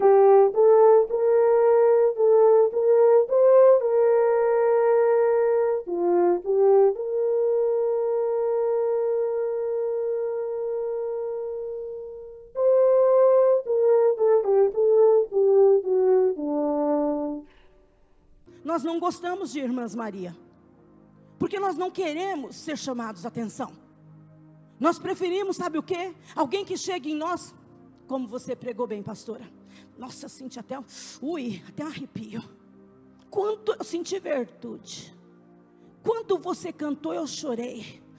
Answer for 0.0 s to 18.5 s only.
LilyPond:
\new Staff \with { instrumentName = "horn" } { \time 4/4 \tempo 4 = 110 g'4 a'4 ais'2 | a'4 ais'4 c''4 ais'4~ | ais'2~ ais'8. f'4 g'16~ | g'8. ais'2.~ ais'16~ |
ais'1~ | ais'2. c''4~ | c''4 ais'4 a'8 g'8 a'4 | g'4 fis'4 d'2 | }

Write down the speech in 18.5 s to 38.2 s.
nós não gostamos de irmãs Maria. Porque nós não queremos ser chamados a atenção. Nós preferimos, sabe o que? Alguém que chegue em nós, como você pregou bem, pastora. Nossa, eu senti até, ui, até um arrepio. Quanto eu senti virtude. Quando você cantou, eu chorei.